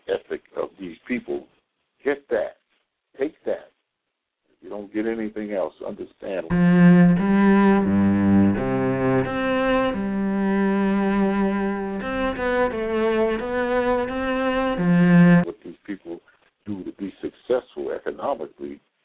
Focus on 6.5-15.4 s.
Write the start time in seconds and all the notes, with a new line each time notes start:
6.50 F3
7.19 G3
7.85 G2
8.57 C3
9.25 C4
9.93 G3
12.01 C4
12.36 B3
12.70 A3
13.39 B3
14.08 C4
14.77 F3